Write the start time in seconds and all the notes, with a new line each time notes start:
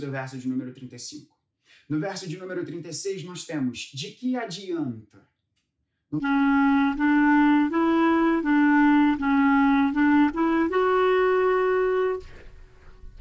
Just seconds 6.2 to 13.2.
6.20 C#4
6.96 D4
7.70 E4
8.42 D4
9.18 C#4
9.92 D4
10.34 E4
10.69 F#4